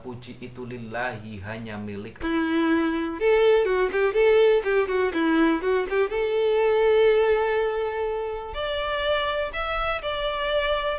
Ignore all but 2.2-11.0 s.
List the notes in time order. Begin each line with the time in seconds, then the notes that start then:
2.22 E4
3.19 A4
3.65 F#4
3.91 G4
4.13 A4
4.64 G4
4.88 F#4
5.13 E4
5.61 F#4
5.89 G4
6.10 A4
8.54 D5
9.53 E5
10.02 D5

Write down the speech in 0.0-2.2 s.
puji itu lillahi hanya milik